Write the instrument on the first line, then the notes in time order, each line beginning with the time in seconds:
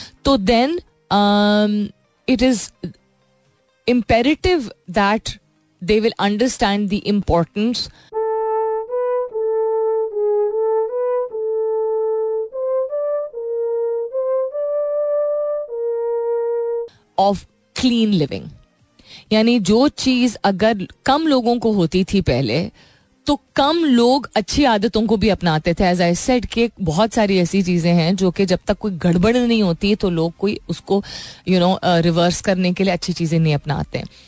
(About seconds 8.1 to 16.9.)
horn
8.12 A4
8.88 B4
9.31 A4
10.11 G#4
10.50 A4
10.88 B4
11.31 A4
12.51 C5
12.89 D5
13.33 A#4
14.11 C5
14.51 D5
15.68 A#4